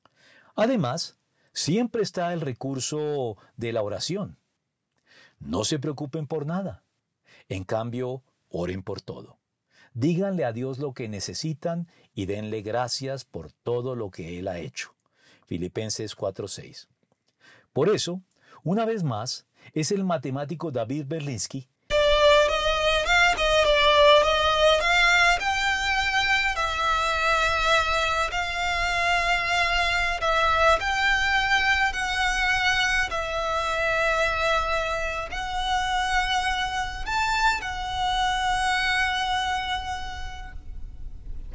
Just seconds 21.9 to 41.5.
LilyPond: \new Staff \with { instrumentName = "violin" } { \time 4/4 \tempo 4 = 103 d''4 dis''4 f''8 dis''8 d''4 | dis''4 f''4 g''2 | e''2. f''4~ | f''2~ f''16 e''4 g''8.~ |
g''4~ g''16 fis''2 e''8.~ | e''2. fis''4~ | fis''2 a''4 fis''4~ | fis''1 | }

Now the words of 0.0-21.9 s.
Además, siempre está el recurso de la oración. No se preocupen por nada. En cambio, oren por todo. Díganle a Dios lo que necesitan y denle gracias por todo lo que Él ha hecho. Filipenses 4:6. Por eso, Una vez más, es el matemático David Berlinski